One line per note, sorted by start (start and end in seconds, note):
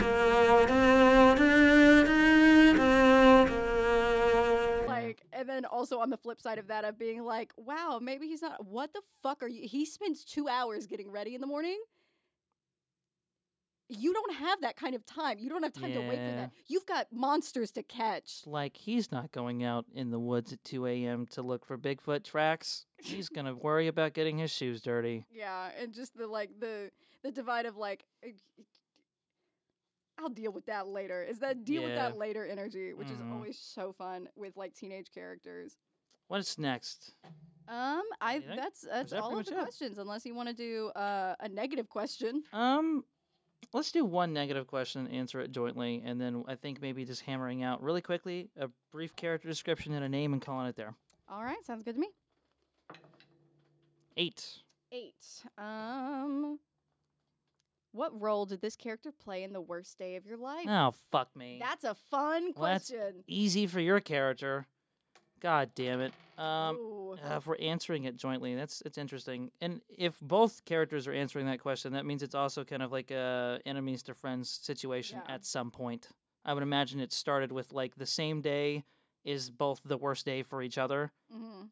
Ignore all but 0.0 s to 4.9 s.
0.00 0.68 A#3
0.68 1.37 C4
1.37 2.05 D4
2.05 2.75 D#4
2.77 3.47 C4
3.48 4.87 A#3